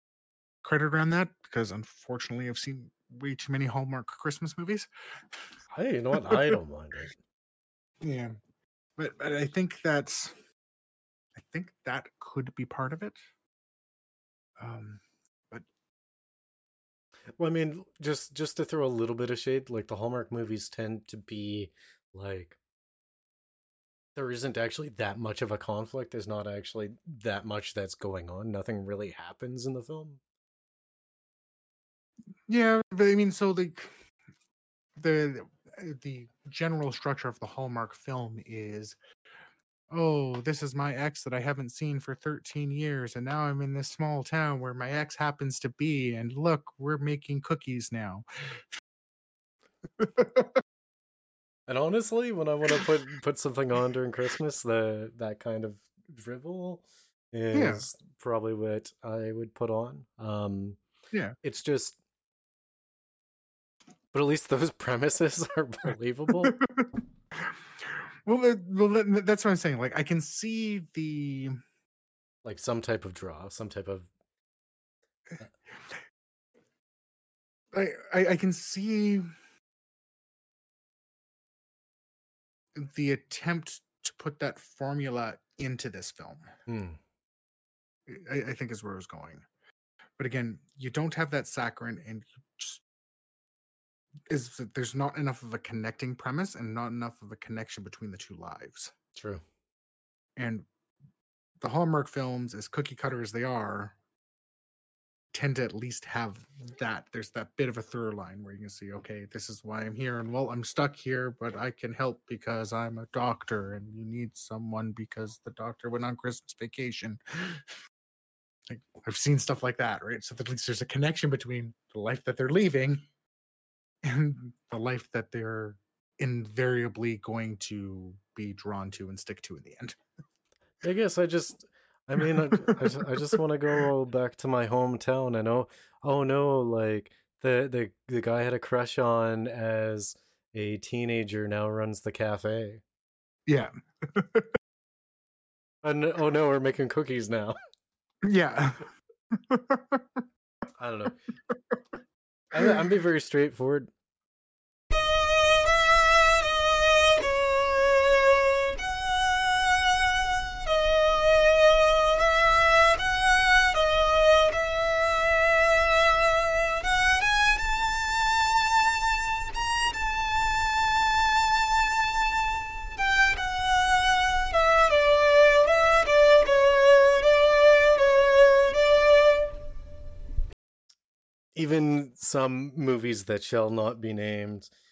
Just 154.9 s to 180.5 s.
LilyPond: \new Staff \with { instrumentName = "violin" } { \time 4/4 \tempo 4 = 78 dis''4 e''4 dis''4 cis''4~ | cis''4 fis''2~ fis''8 dis''8~ | dis''4. e''4 fis''4 dis''8~ | dis''8 e''2. fis''8 |
gis''8 a''2~ a''8 ais''8 a''8~ | a''2.~ a''8 g''8 | fis''4. e''8 d''4 e''8 d''8 | cis''4 d''4 cis''4 d''4 | }